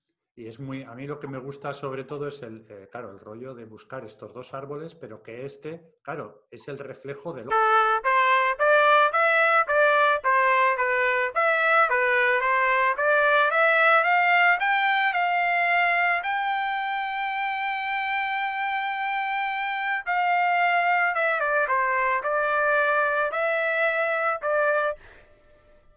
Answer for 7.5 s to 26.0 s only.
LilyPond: \new Staff \with { instrumentName = "trumpet" } { \time 4/4 \tempo 4 = 110 a'4 c''4 d''4 e''4 | d''4 c''4 b'4 e''4 | b'4 c''4 d''4 e''4 | f''4 g''4 f''2 |
g''1~ | g''2. f''4~ | f''4 e''8 d''8 c''4 d''4~ | d''4 e''2 d''4 | }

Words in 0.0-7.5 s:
Y es muy, a mí lo que me gusta sobre todo es el, eh, claro, el rollo de buscar estos dos árboles, pero que este, claro, es el reflejo del